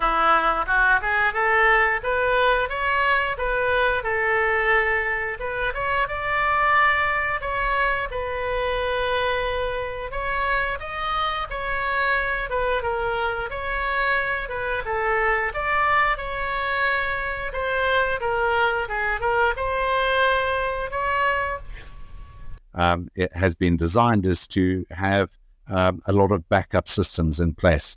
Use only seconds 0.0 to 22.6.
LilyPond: \new Staff \with { instrumentName = "oboe" } { \time 4/4 \tempo 4 = 89 e'4 fis'8 gis'8 a'4 b'4 | cis''4 b'4 a'2 | b'8 cis''8 d''2 cis''4 | b'2. cis''4 |
dis''4 cis''4. b'8 ais'4 | cis''4. b'8 a'4 d''4 | cis''2 c''4 ais'4 | gis'8 ais'8 c''2 cis''4 | }